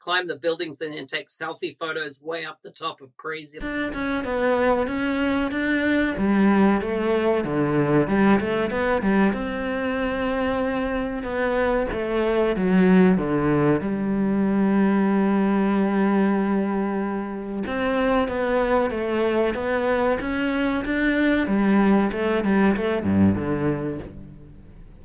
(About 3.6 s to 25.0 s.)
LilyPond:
\new Staff \with { instrumentName = "cello" } { \time 4/4 \tempo 4 = 94 d'8 cis'8 b4 cis'4 d'4 | g4 a4 d4 g8 a8 | b8 g8 c'2. | b4 a4 fis4 d4 |
g1~ | g2 c'4 b4 | a4 b4 cis'4 d'4 | g4 a8 g8 a8 g,8 d4 | }